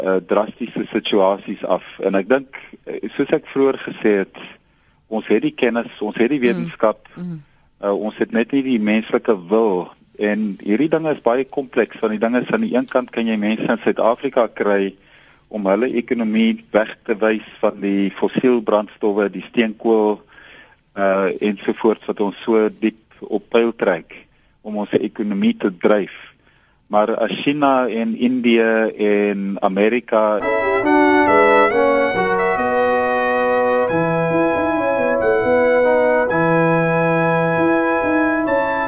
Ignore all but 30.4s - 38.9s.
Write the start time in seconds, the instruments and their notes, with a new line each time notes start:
30.40 tuba C#4, trombone E4, horn A4, trumpet E5
30.62 horn G4
30.81 tuba D4, trombone D4, horn F#4, trumpet F#5
31.27 tuba G#3, horn B4, trumpet E5
31.70 tuba A#3, trombone C#4, horn C#5, trumpet F#5
32.14 tuba F#3, trombone F#4, horn A#4
32.38 trumpet E5
32.56 tuba B3, horn B4, trumpet D#5
33.88 tuba E3, trombone E4, trumpet G#5
34.30 tuba E4
34.55 tuba D#4
34.76 tuba C#4, horn C#5
34.97 tuba B3
35.20 tuba A3, trumpet F#5
35.41 tuba B3, horn B4
35.83 trombone D#4
36.29 tuba E3, trombone E4, trumpet G#5
37.56 tuba E4
38.03 tuba D#4
38.43 tuba C#4, horn C#5, trumpet A5